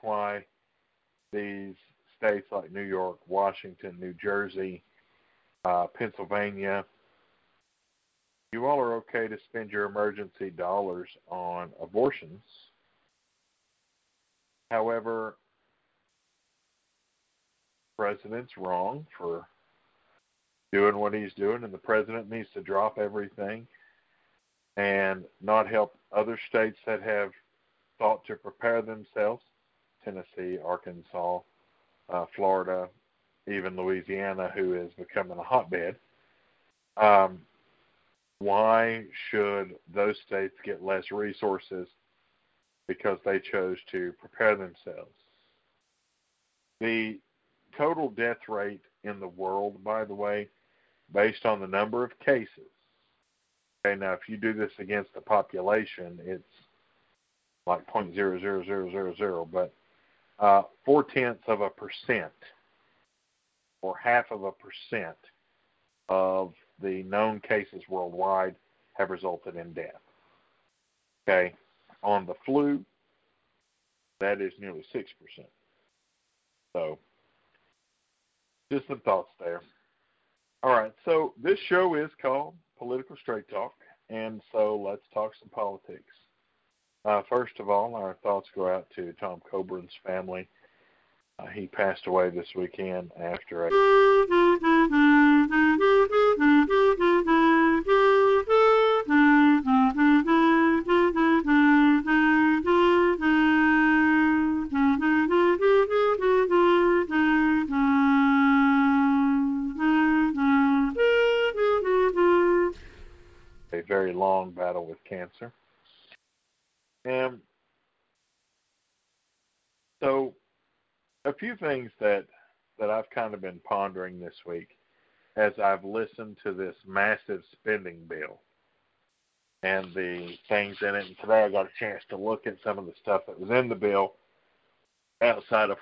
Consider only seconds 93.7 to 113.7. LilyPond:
\new Staff \with { instrumentName = "clarinet" } { \time 4/4 \tempo 4 = 101 g'4 f'8 e'8 d'4 dis'8 g'8 | gis'8 d'8 g'8 f'8 e'4 g'4 | a'4 d'4 c'8 d'8 e'4 | f'8 e'8 d'4 dis'4 f'4 |
dis'2~ dis'8 cis'8 dis'8 f'8 | g'8 gis'8 fis'8 f'4 dis'4 cis'8~ | cis'2. dis'4 | cis'4 ais'4 gis'8 fis'8 f'4 | }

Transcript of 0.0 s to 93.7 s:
why these states like New York, Washington, New Jersey, uh, Pennsylvania, you all are okay to spend your emergency dollars on abortions. However, president's wrong for doing what he's doing, and the president needs to drop everything and not help other states that have thought to prepare themselves Tennessee, Arkansas, uh, Florida, even Louisiana, who is becoming a hotbed. Um, why should those states get less resources because they chose to prepare themselves? The total death rate in the world, by the way, based on the number of cases. Okay, now if you do this against the population, it's like point zero zero zero zero zero, but uh, four tenths of a percent or half of a percent of the known cases worldwide have resulted in death. Okay, on the flu, that is nearly six percent. So, just some thoughts there. All right, so this show is called Political Straight Talk, and so let's talk some politics. Uh, first of all, our thoughts go out to Tom Coburn's family. Uh, he passed away this weekend after